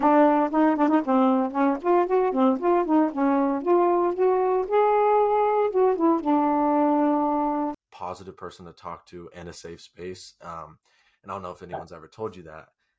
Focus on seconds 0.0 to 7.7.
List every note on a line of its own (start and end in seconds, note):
0.00 0.50 D4
0.51 0.76 D#4
0.76 0.88 D4
0.88 1.01 D#4
1.04 1.51 C4
1.51 1.77 C#4
1.81 2.06 F4
2.06 2.32 F#4
2.32 2.58 C4
2.59 2.85 F4
2.85 3.11 D#4
3.11 3.62 C#4
3.62 4.14 F4
4.14 4.65 F#4
4.67 5.70 G#4
5.70 5.96 F#4
5.96 6.20 E4
6.20 7.74 D4